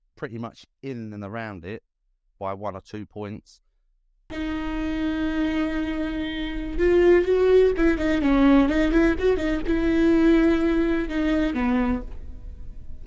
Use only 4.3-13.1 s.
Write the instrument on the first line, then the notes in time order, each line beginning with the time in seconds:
viola
4.30 D#4
6.78 F4
7.25 F#4
7.77 E4
7.98 D#4
8.21 C#4
8.69 D#4
8.91 E4
9.18 F#4
9.36 D#4
9.66 E4
11.08 D#4
11.53 B3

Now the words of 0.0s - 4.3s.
pretty much in and around it by one or two points.